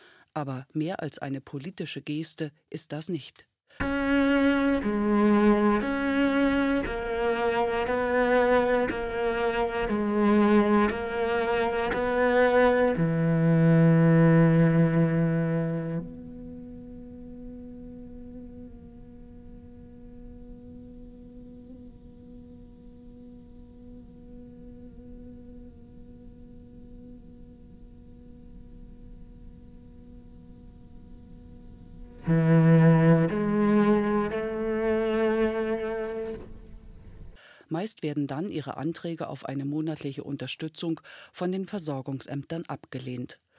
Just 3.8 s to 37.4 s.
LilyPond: \new Staff \with { instrumentName = "cello" } { \time 4/4 \tempo 4 = 59 cis'4 gis4 cis'4 ais4 | b4 ais4 gis4 ais4 | b4 e2. | b1~ |
b1~ | b1~ | b1 | e4 gis4 a2 | }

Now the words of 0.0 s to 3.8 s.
aber mehr als eine politische Geste ist das nicht.